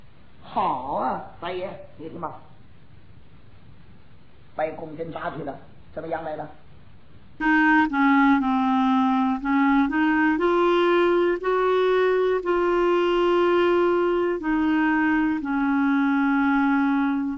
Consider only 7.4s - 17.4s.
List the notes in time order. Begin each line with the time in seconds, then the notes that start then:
7.40 D#4
7.90 C#4
8.40 C4
9.40 C#4
9.89 D#4
10.38 F4
11.40 F#4
12.43 F4
14.40 D#4
15.40 C#4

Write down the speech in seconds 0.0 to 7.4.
好啊，大爷，你听嘛，被共军抓去了，怎么样来了？